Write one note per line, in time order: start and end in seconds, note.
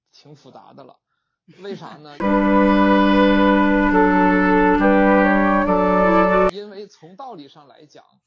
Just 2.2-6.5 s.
2.20 3.91 G3
2.20 6.03 D4
2.20 3.91 B4
2.20 3.92 B4
3.91 4.77 F#3
3.91 4.77 A4
3.91 4.79 A4
4.78 5.64 G3
4.78 5.64 G4
4.78 5.23 B4
5.23 5.65 C#5
5.65 6.49 F#3
5.65 6.49 A4
5.65 6.49 D5
6.03 6.25 E4
6.28 6.49 F#4